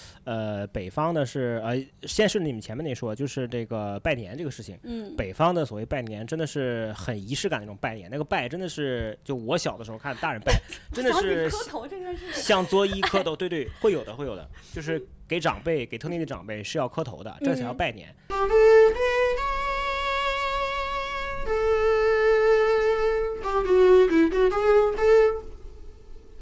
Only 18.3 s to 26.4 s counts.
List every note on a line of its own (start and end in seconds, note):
18.30 18.50 G4
18.50 18.93 A4
18.94 19.37 B4
19.37 21.45 C#5
21.45 23.42 A4
23.43 23.65 G4
23.65 24.08 F#4
24.09 24.31 E4
24.31 24.51 F#4
24.51 24.94 G#4
24.97 25.41 A4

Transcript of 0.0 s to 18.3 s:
呃，北方的是呃，先顺着你们前面那说，就是这个拜年这个事情。嗯，北方的所谓拜年，真的是很仪式感那种拜年。那个拜真的是，就我小的时候看大人拜， 真的是磕头这件事，像作揖磕头， 对对，会有的会有的，就是给长辈给特定的长辈是要磕头的，这才叫拜年。